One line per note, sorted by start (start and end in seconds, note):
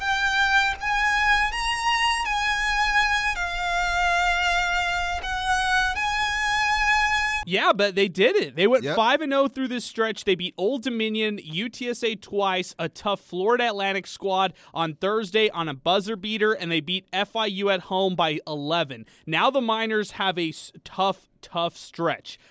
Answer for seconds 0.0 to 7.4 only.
0.00 0.74 G5
0.80 1.52 G#5
1.52 2.25 A#5
2.25 3.35 G#5
3.35 5.21 F5
5.22 5.95 F#5
5.95 7.43 G#5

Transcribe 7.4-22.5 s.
Yeah, but they did it. They went five and zero oh through this stretch. They beat Old Dominion, UTSA twice, a tough Florida Atlantic squad on Thursday on a buzzer beater, and they beat FIU at home by eleven. Now the Miners have a tough tough stretch.